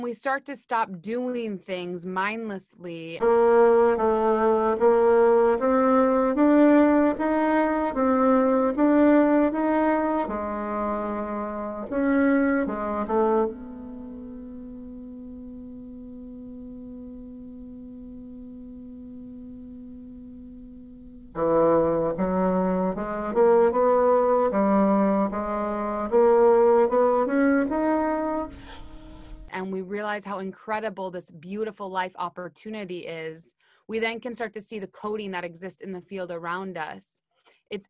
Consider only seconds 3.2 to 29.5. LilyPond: \new Staff \with { instrumentName = "bassoon" } { \time 4/4 \tempo 4 = 76 ais4 a4 ais4 c'4 | d'4 dis'4 c'4 d'4 | dis'4 gis2 cis'4 | gis8 a8 b2.~ |
b1~ | b2. e4 | fis4 gis8 ais8 b4 g4 | gis4 ais4 b8 cis'8 dis'4 | }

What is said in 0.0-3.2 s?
we start to stop doing things mindlessly